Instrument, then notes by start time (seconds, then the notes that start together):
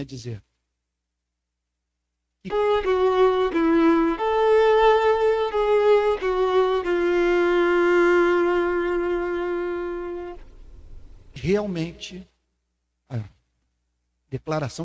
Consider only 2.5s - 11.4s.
violin
2.50 G#4
2.85 F#4
3.53 E4
4.18 A4
5.51 G#4
6.21 F#4
6.83 F4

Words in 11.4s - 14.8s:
realmente, a declaração